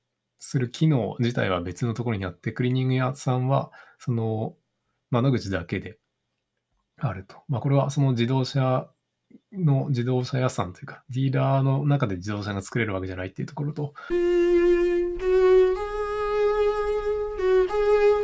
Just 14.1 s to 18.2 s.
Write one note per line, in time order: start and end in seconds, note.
14.10 15.17 F4
15.20 15.75 F#4
15.75 17.38 G#4
17.38 17.66 F#4
17.69 18.24 G#4